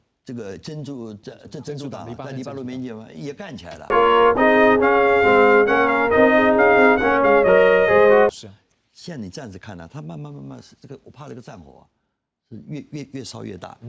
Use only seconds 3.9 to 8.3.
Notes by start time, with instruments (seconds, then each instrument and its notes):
3.90 tuba A#3, trombone F4, horn A#4, trumpet C#5
4.35 tuba C4, trombone D#4, horn G#4, trumpet D#5
4.79 trombone C#4, tuba C#4, trumpet F5
5.23 tuba G#3, trombone C4
5.66 tuba A#3, trombone C#4, horn A#4, trumpet F#5
5.87 trumpet F5
6.10 tuba C4, trombone D#4, trumpet D#5
6.34 horn G#4
6.55 tuba C#4, trumpet F5
6.76 tuba C4
6.97 tuba A#3, trombone C#4, horn C#5, trumpet F#5
7.22 tuba G#3, trumpet F5
7.43 tuba F#3, trombone A#4, trumpet D#5
7.87 tuba G#3, trombone G#4, horn C5
8.10 trombone F#4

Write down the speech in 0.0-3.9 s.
这个珍珠这这珍珠党在黎巴嫩边界嘛也干起来了。